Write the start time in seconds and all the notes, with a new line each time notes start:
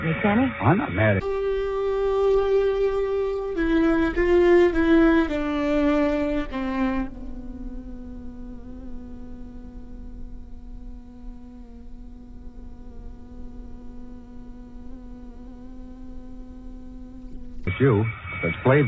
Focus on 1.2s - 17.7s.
1.21 G4
3.55 E4
4.15 F4
4.73 E4
5.29 D4
6.50 C4
7.08 B3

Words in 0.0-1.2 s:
me, Kenny. I'm not mad